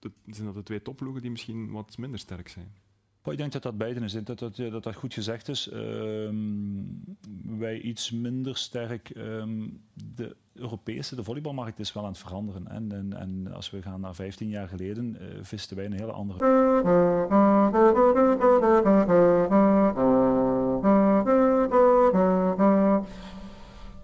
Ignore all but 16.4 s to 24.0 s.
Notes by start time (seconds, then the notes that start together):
16.40 C4
16.83 F3
17.29 G3
17.72 A3
17.93 B3
18.14 C4
18.40 B3
18.60 A3
18.83 G3
19.06 F3
19.49 G3
19.94 C3
20.81 G3
21.24 C4
21.70 B3
22.12 F#3
22.57 G3